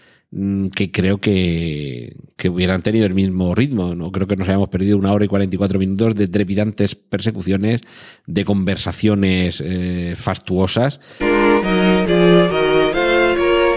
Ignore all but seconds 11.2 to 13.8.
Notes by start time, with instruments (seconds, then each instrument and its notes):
11.20 cello G#3, viola D4, violin F4 A#4
11.62 cello F#3, viola D#4, violin A#4 D#5
12.06 cello F3, viola F4, violin G#4 D5
12.48 cello D#3, viola F#4, violin A#4 D#5
12.92 cello A3, viola F4, violin C5 F5
13.35 cello A#3, violin A#4 C#5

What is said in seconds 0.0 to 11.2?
que creo que, hubieran tenido el mismo ritmo. No creo que nos hayamos perdido una hora y 44 minutos de trepidantes persecuciones, de conversaciones eh, fastuosas